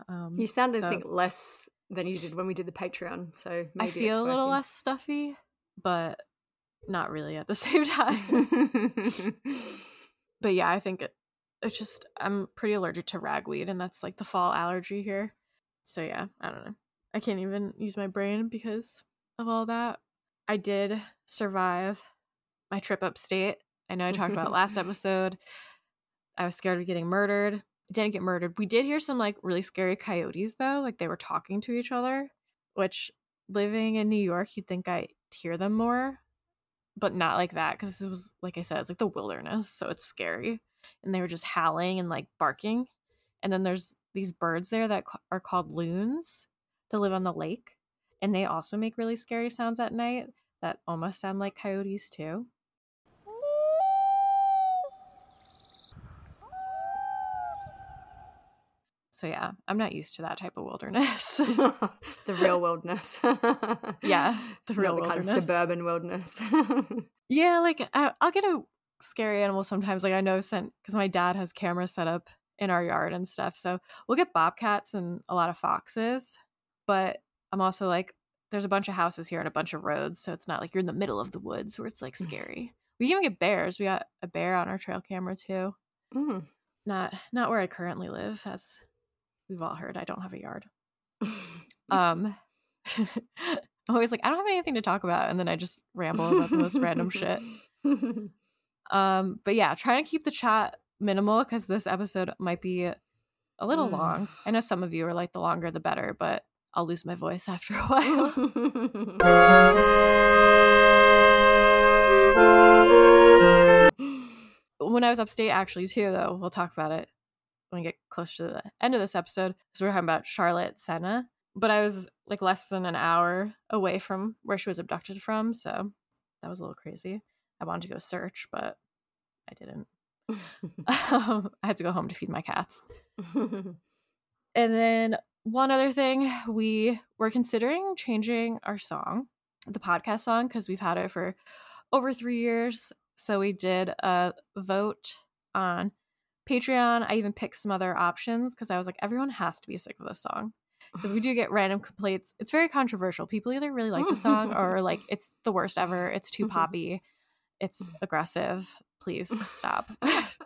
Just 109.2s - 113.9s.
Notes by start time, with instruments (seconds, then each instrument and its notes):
109.20 bassoon F3, clarinet G#4 F5, oboe C#5
109.47 bassoon F#3
109.72 bassoon G#3, oboe C5, clarinet D#5
112.07 clarinet G4
112.34 bassoon A3, clarinet F4 F5
112.86 bassoon A#3, clarinet C#5
113.13 oboe A#4
113.38 bassoon F3, clarinet C5
113.66 oboe A4
113.80 clarinet D#4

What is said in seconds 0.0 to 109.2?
Um, You sound, I so- think, less than you did when we did the Patreon. So maybe I feel a little less stuffy, but not really at the same time. but yeah, I think it, it's just I'm pretty allergic to ragweed, and that's like the fall allergy here. So yeah, I don't know. I can't even use my brain because of all that. I did survive my trip upstate. I know I talked about last episode. I was scared of getting murdered. Didn't get murdered. We did hear some like really scary coyotes though, like they were talking to each other, which living in New York, you'd think I hear them more, but not like that because it was like I said, it's like the wilderness, so it's scary. And they were just howling and like barking. And then there's these birds there that are called loons that live on the lake, and they also make really scary sounds at night that almost sound like coyotes too. So yeah, I'm not used to that type of wilderness. the real wilderness. Yeah, the real the kind of suburban wilderness. Yeah, like I, I'll get a scary animal sometimes. Like I know sent because my dad has cameras set up in our yard and stuff. So we'll get bobcats and a lot of foxes. But I'm also like, there's a bunch of houses here and a bunch of roads, so it's not like you're in the middle of the woods where it's like scary. we even get bears. We got a bear on our trail camera too. Mm. Not not where I currently live, as we've all heard. I don't have a yard. Um, I'm always like, I don't have anything to talk about, and then I just ramble about the most random shit. Um, but yeah, trying to keep the chat minimal because this episode might be a little Mm. long. I know some of you are like the longer the better, but I'll lose my voice after a while.